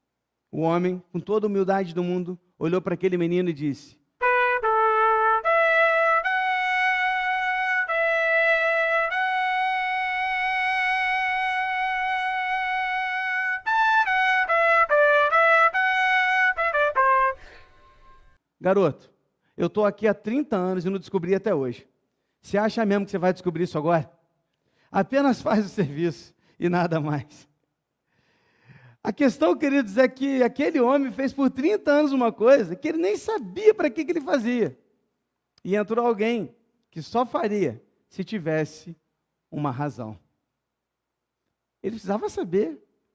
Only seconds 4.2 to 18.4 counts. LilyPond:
\new Staff \with { instrumentName = "trumpet" } { \time 4/4 \tempo 4 = 146 b'4 a'2 e''4~ | e''4 fis''2.~ | fis''4 e''2. | fis''1~ |
fis''1~ | fis''2. a''4 | fis''4 e''4 d''4 e''4 | fis''2 e''8 d''8 c''4 | }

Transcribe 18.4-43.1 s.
Garoto, eu estou aqui há 30 anos e não descobri até hoje. Você acha mesmo que você vai descobrir isso agora? Apenas faz o serviço e nada mais. A questão, queridos, é que aquele homem fez por 30 anos uma coisa que ele nem sabia para que, que ele fazia. E entrou alguém que só faria se tivesse uma razão. Ele precisava saber